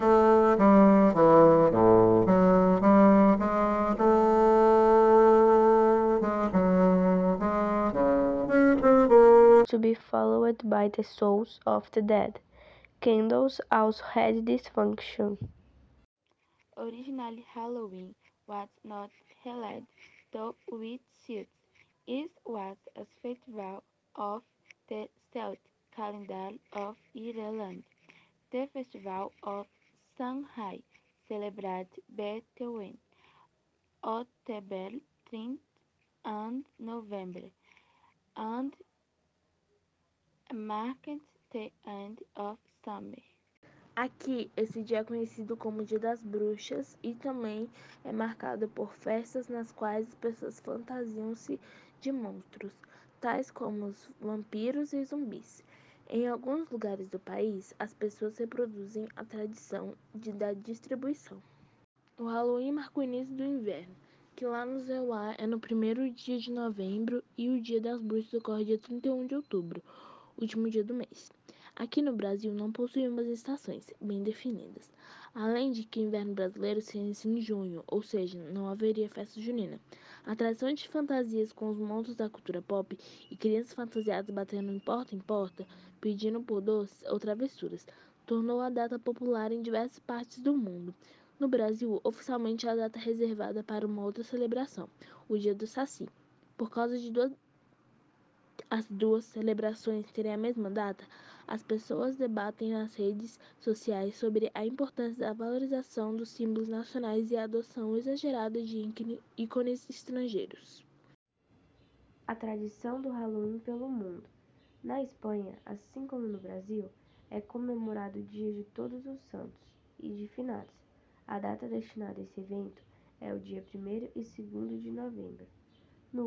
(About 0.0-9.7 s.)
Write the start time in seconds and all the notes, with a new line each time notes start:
0.00 A3
0.58 G3
1.14 E3
1.70 A2
2.26 F#3
2.80 G3
3.38 G#3
3.98 A3
6.21 G#3
6.52 F#3
7.39 G#3
7.92 C#3
8.47 C#4
8.81 C4
9.08 A#3